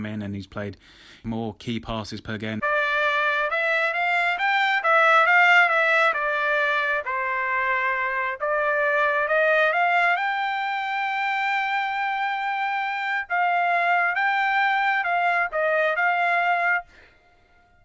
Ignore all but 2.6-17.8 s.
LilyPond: \new Staff \with { instrumentName = "trumpet" } { \time 4/4 \tempo 4 = 135 d''2 e''4 f''4 | g''4 e''4 f''4 e''4 | d''2 c''2~ | c''4 d''2 dis''4 |
f''4 g''2.~ | g''1 | f''2 g''2 | f''4 dis''4 f''2 | }